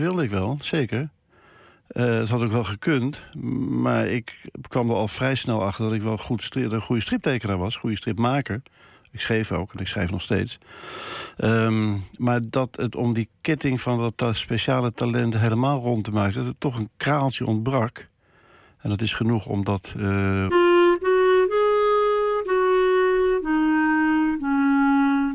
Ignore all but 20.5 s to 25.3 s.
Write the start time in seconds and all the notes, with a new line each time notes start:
20.50 F4
21.01 F#4
21.47 G#4
22.45 F#4
23.41 D#4
24.38 C#4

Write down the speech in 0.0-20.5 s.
wilde ik wel, zeker. Eh, het had ook wel gekund, maar ik kwam er al vrij snel achter dat ik wel goed stri- een goede striptekenaar was, goede stripmaker. Ik schreef ook en ik schrijf nog steeds. Ehm, maar dat het om die ketting van dat, speciale talent helemaal rond te maken, dat het toch een kraaltje ontbrak. En dat is genoeg om dat, eh,